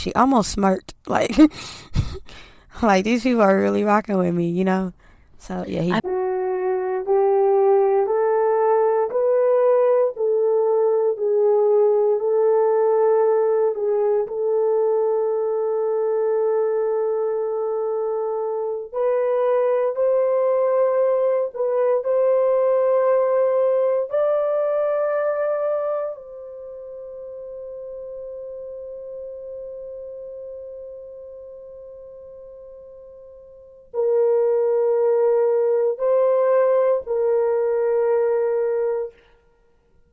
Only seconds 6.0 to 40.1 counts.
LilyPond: \new Staff \with { instrumentName = "horn" } { \time 4/4 \tempo 4 = 58 fis'4 g'4 a'4 b'4 | a'4 gis'4 a'4. gis'8 | a'1~ | a'8 b'4 c''4. b'8 c''8~ |
c''4. d''2 c''8~ | c''1~ | c''2. ais'4~ | ais'4 c''4 ais'2 | }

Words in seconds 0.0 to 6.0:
she almost smirked like like these people are really rocking with me, you know. So yeah, he I